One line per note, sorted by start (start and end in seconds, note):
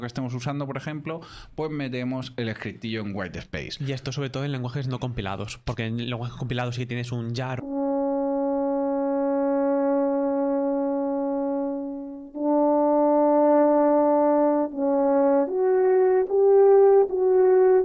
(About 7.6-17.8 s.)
7.60 12.34 C#4
12.34 14.71 D4
14.71 15.47 C#4
15.47 16.26 F#4
16.28 17.07 G4
17.09 17.85 F#4